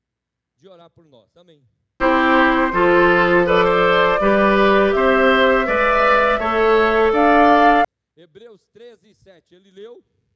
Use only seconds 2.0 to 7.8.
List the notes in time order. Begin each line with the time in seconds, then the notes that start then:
2.00 C4 E4 G4 C5
2.72 F3 F4 A4
3.45 A4 B4 D5
3.64 C5
4.20 G3 G4 B4
4.91 C4 C5 E5
5.66 G#3 B4 D5
6.39 A3 A4 C#5
7.12 D4 D5 F5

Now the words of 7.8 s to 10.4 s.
Hebreus 13 e 7, ele leu,